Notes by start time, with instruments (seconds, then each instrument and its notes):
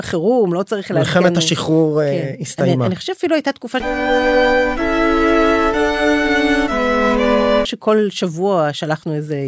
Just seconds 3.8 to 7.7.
3.80 cello B3, viola D4, violin B4 G5
4.76 cello C#4, viola E4, violin A4 E5
5.73 viola D4, cello D4, violin F#5
6.23 viola C#4
6.67 cello G#3, viola B3, violin B4 E5
7.17 violin D5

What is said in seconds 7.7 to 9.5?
שכל שבוע שלחנו איזה